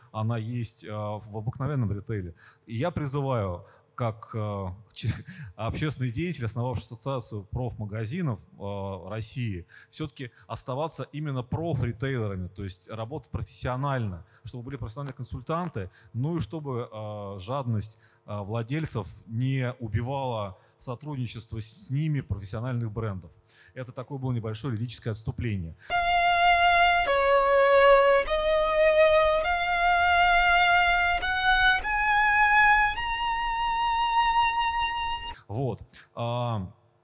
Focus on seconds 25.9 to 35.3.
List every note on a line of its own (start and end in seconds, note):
25.90 27.07 F5
27.07 28.24 C#5
28.27 29.43 D#5
29.43 31.20 F5
31.21 31.80 F#5
31.83 32.95 G#5
32.95 35.31 A#5